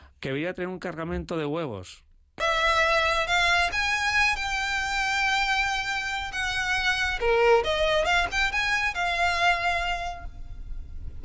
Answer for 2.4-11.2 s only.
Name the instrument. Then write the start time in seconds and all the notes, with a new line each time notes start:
violin
2.40 E5
3.27 F5
3.72 G#5
4.35 G5
6.32 F#5
7.20 A#4
7.64 D#5
8.05 F5
8.31 G5
8.51 G#5
8.94 F5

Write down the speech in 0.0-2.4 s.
que veía tener un cargamento de huevos